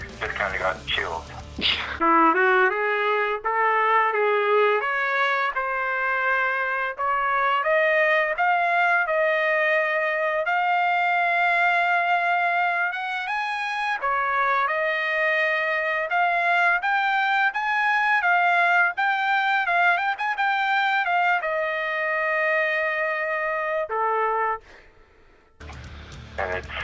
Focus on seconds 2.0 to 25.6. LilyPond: \new Staff \with { instrumentName = "trumpet" } { \time 4/4 \tempo 4 = 85 e'8 fis'8 gis'4 a'4 gis'4 | cis''4 c''2 cis''4 | dis''4 f''4 dis''2 | f''2.~ f''8 fis''8 |
gis''4 cis''4 dis''2 | f''4 g''4 gis''4 f''4 | g''4 f''8 g''16 gis''16 g''4 f''8 dis''8~ | dis''2. a'4 | }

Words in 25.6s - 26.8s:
and it's,